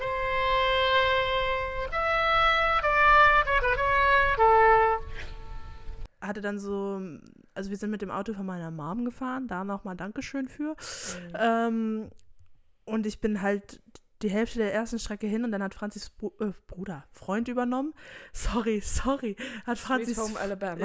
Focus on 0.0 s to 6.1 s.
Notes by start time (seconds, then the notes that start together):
0.00 C5
1.91 E5
2.82 D5
3.45 C#5
3.61 B4
3.76 C#5
4.38 A4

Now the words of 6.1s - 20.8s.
hatte dann so, also wir sind mit dem Auto von meiner Mom gefahren, da nochmal Dankeschön für. Mhm. Ähm, und ich bin halt die Hälfte der ersten Strecke hin und dann hat Franzis Bru äh, Bruder, Freund übernommen. Sorry, sorry. Hat Sweet Franzis, Home Alabama.